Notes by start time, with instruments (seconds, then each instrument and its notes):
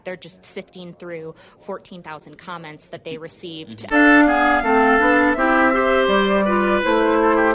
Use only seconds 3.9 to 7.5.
3.90 bassoon D4, clarinet D4, oboe A4, flute F5
4.26 clarinet B3, oboe G#4
4.62 bassoon A3, clarinet C4, oboe A4
4.99 bassoon B3, clarinet D4
5.33 bassoon C4, clarinet E4, oboe G4, flute E5
5.72 clarinet G4, oboe C5
6.07 bassoon G3, flute D5
6.45 clarinet F4, oboe B4
6.82 bassoon A3, clarinet E4, flute C5
7.22 oboe A4
7.35 oboe G4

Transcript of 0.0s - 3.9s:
They're just sifting through 14,000 comments that they received mm-hmm.